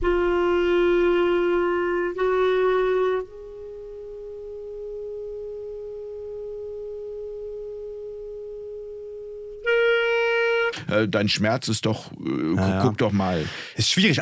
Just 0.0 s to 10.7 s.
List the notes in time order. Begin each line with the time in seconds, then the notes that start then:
0.01 F4
2.15 F#4
3.22 G#4
9.64 A#4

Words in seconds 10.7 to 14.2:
äh, dein Schmerz ist doch, äh, ja. guck doch mal. Ist schwierig.